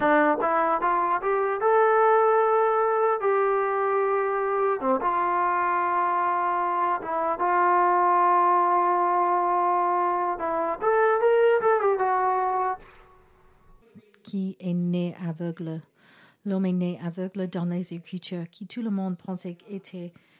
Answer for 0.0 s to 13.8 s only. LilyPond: \new Staff \with { instrumentName = "trombone" } { \time 4/4 \tempo 4 = 150 d'4 e'4 f'4 g'4 | a'1 | g'1 | c'8 f'2.~ f'8~ |
f'4. e'4 f'4.~ | f'1~ | f'2 e'4 a'4 | ais'4 a'8 g'8 fis'2 | }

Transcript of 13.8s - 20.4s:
qui est né aveugle. L'homme est né aveugle dans les Écritures, qui tout le monde pensait était